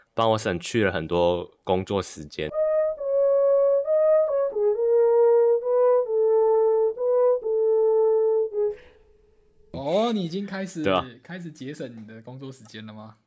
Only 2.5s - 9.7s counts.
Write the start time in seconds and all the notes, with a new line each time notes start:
2.50 D#5
2.97 C#5
3.84 D#5
4.27 C#5
4.52 G#4
4.74 A#4
5.61 B4
6.05 A4
6.96 B4
7.42 A4
8.51 G#4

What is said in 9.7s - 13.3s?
哦，你已经开始对吧？开始节省你的工作时间了吗？